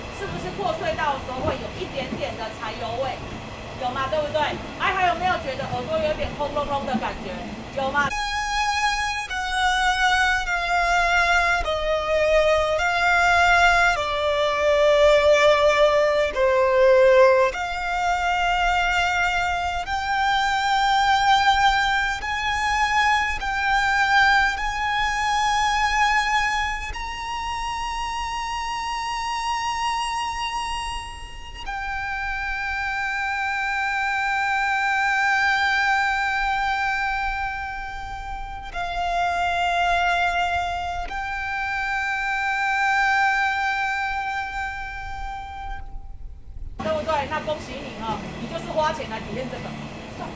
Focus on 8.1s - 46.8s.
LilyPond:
\new Staff \with { instrumentName = "violin" } { \time 4/4 \tempo 4 = 51 gis''4 fis''4 f''4 dis''4 | f''4 d''2 c''4 | f''2 g''2 | gis''4 g''4 gis''2 |
ais''1 | g''1~ | g''2 f''2 | g''1 | }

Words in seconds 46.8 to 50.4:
对不对？那恭喜你哦，你就是花钱来体验这个。